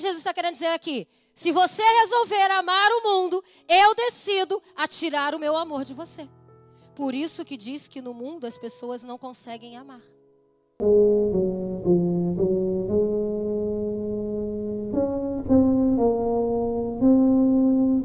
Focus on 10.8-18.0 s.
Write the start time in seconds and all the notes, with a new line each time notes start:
10.80 G#3
11.31 F#3
11.85 F3
12.38 F#3
12.88 G#3
14.92 C#4
15.48 C4
15.97 A#3
17.00 C4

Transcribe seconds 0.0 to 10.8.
Jesus está querendo dizer aqui? Se você resolver amar o mundo, eu decido a tirar o meu amor de você. Por isso que diz que no mundo as pessoas não conseguem amar.